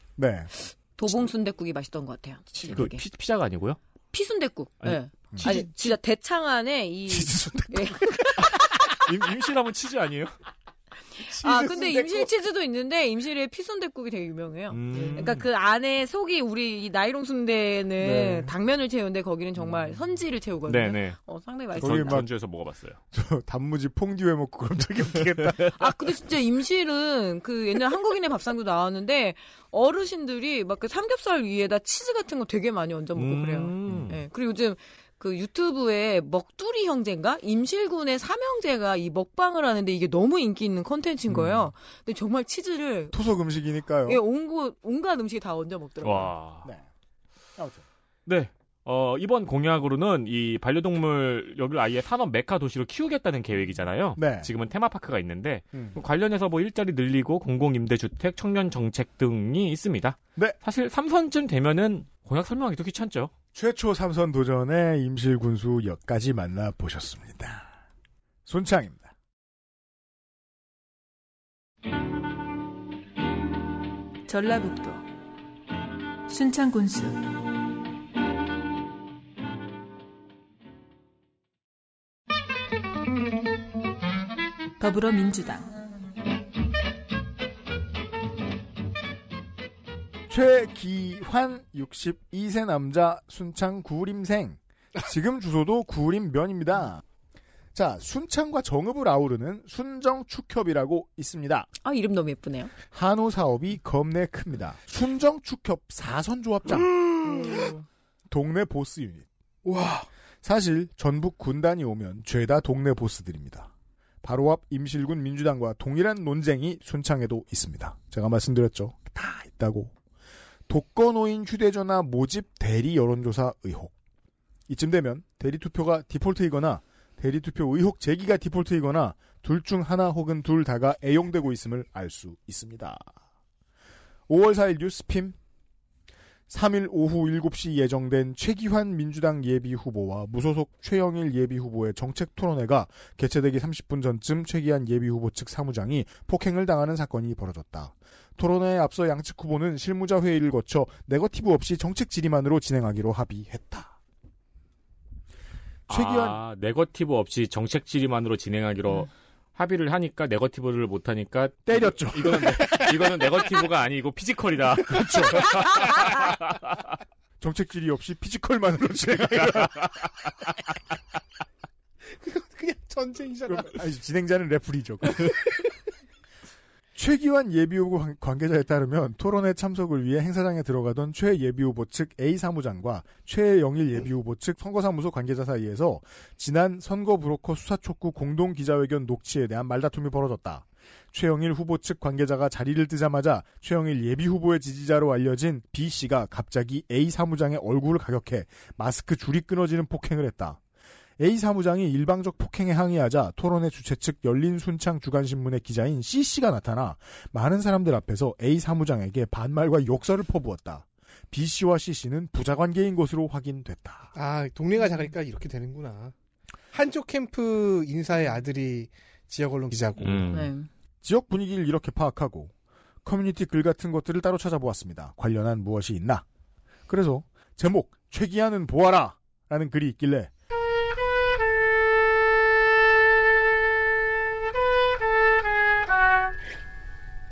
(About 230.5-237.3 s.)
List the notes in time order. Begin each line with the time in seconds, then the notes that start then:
230.50 A#4
230.96 B4
231.38 A4
234.53 B4
235.00 A4
235.42 G#4
235.87 F#4